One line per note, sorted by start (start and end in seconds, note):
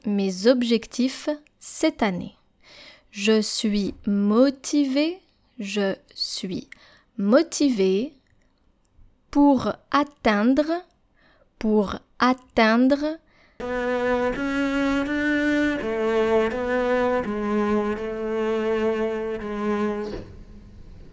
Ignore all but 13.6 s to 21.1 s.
13.60 14.32 B3
14.35 15.06 C#4
15.06 15.78 D4
15.81 16.51 A3
16.51 17.23 B3
17.25 17.97 G#3
17.97 19.39 A3
19.39 20.12 G#3